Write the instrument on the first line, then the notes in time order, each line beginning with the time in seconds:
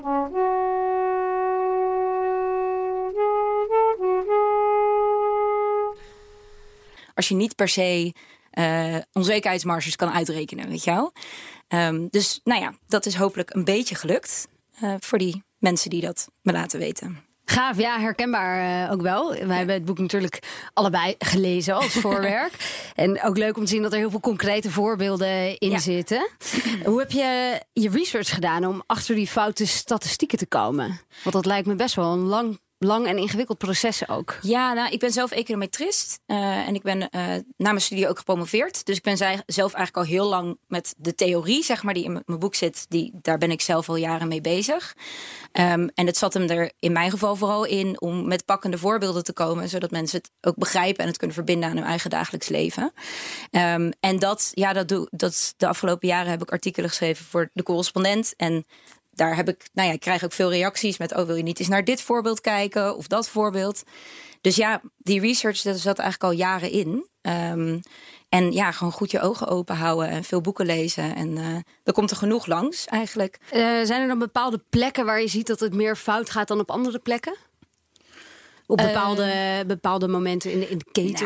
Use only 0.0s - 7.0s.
saxophone
0.00 C#4
0.29 F#4
3.12 G#4
3.67 A4
3.96 F#4
4.24 G#4